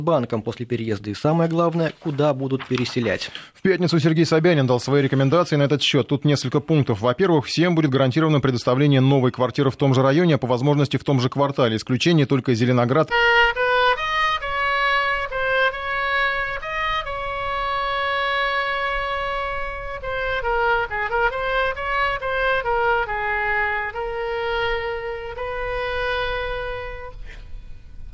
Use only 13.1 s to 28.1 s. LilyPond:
\new Staff \with { instrumentName = "oboe" } { \time 4/4 \tempo 4 = 137 ais'4 b'4 dis''4 cis''4~ | cis''4 c''4 cis''2 | dis''4 cis''2.~ | cis''2.~ cis''8. c''16~ |
c''8. ais'4 gis'8 ais'8 c''4 cis''16~ | cis''8. c''4 ais'4 gis'4~ gis'16~ | gis'8. ais'2.~ ais'16 | b'1 | }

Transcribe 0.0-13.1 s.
банком после переезда и, самое главное, куда будут переселять. В пятницу Сергей Собянин дал свои рекомендации на этот счет. Тут несколько пунктов. Во-первых, всем будет гарантировано предоставление новой квартиры в том же районе, а по возможности в том же квартале. Исключение только Зеленоград